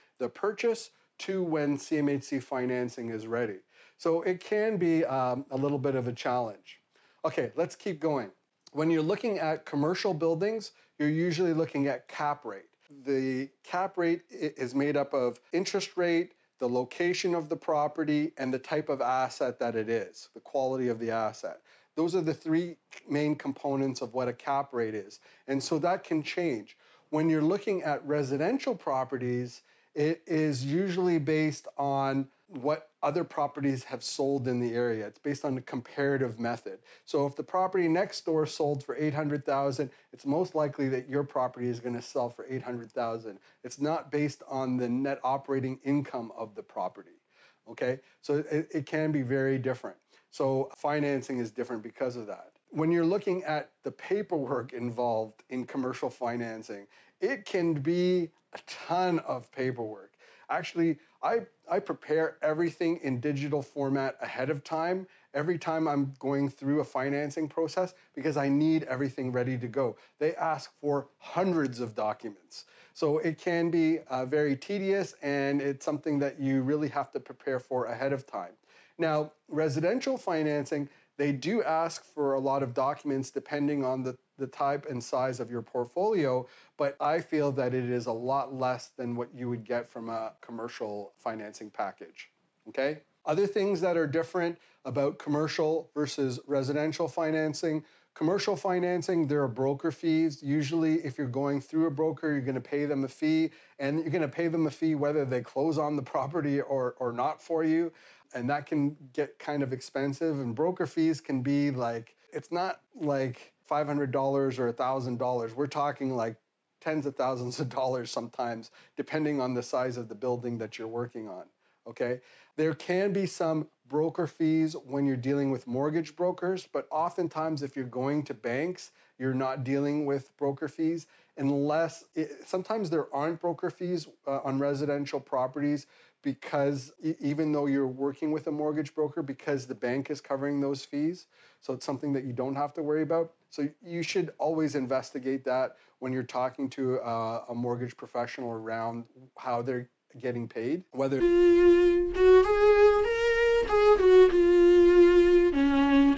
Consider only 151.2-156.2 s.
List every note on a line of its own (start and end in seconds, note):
151.20 152.13 F4
152.15 152.44 F#4
152.44 153.04 G#4
153.04 153.66 A#4
153.68 153.98 G#4
153.98 154.29 F#4
154.30 155.52 F4
155.52 156.14 C#4